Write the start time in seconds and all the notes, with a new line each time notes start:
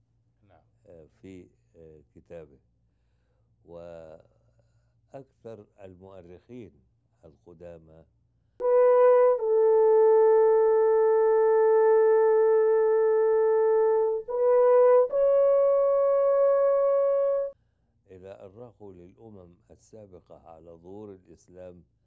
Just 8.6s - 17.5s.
8.60 B4
9.38 A4
14.28 B4
15.09 C#5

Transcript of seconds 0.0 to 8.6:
نعم. آه، في آه، كتابه. وأكثر المؤرخين القدامى